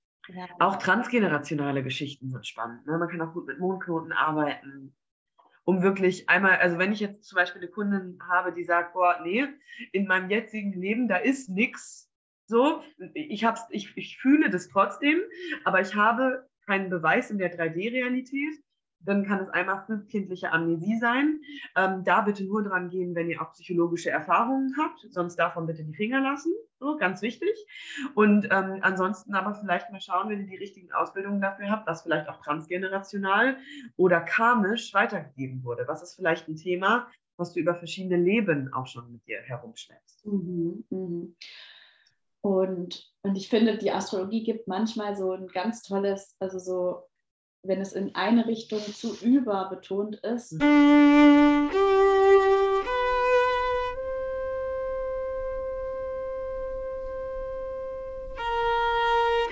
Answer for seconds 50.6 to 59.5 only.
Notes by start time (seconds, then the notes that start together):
50.60 D4
51.72 G4
52.85 B4
53.94 C5
58.37 A#4